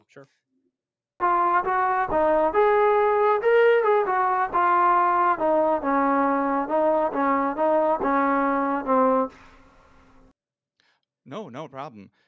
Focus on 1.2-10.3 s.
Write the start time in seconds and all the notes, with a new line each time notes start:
1.20 F4
1.64 F#4
2.11 D#4
2.53 G#4
3.41 A#4
3.83 G#4
4.06 F#4
4.53 F4
5.38 D#4
5.81 C#4
6.68 D#4
7.12 C#4
7.56 D#4
8.02 C#4
8.85 C4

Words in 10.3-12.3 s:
No, no problem.